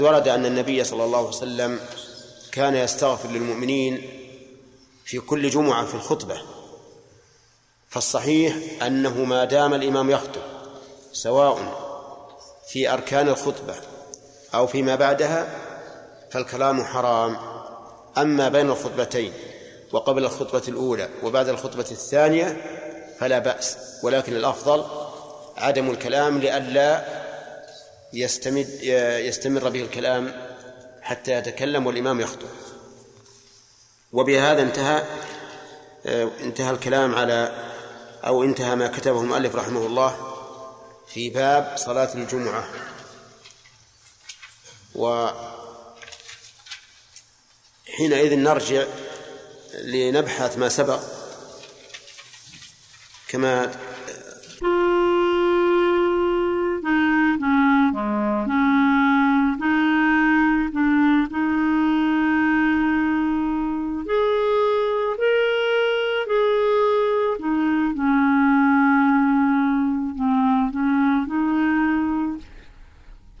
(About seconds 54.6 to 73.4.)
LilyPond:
\new Staff \with { instrumentName = "clarinet" } { \time 4/4 \tempo 4 = 108 f'1 | dis'4 cis'4 gis4 cis'4~ | cis'4 dis'2 d'4 | dis'1~ |
dis'4 gis'2 ais'4~ | ais'4 gis'2 dis'4 | cis'1 | c'4 cis'4 dis'2 | }